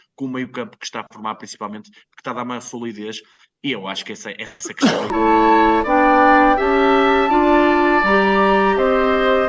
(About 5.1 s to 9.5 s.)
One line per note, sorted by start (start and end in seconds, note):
5.10 5.84 A3
5.10 5.83 E4
5.10 5.83 C#5
5.10 5.84 A5
5.83 6.57 B3
5.83 6.56 D4
5.83 6.56 D5
5.83 6.59 G5
6.56 7.29 C#4
6.56 7.29 G4
6.56 7.29 E5
6.56 8.04 A5
7.29 8.02 D4
7.29 8.02 F4
7.29 8.75 D5
8.03 8.76 G3
8.03 9.49 G4
8.03 8.77 A#5
8.76 9.49 C4
8.76 9.49 C5
8.76 9.49 D#5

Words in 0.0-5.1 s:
com o meio-campo que está a formar, principalmente, porque está a dar uma solidez e eu acho que essa, essa questão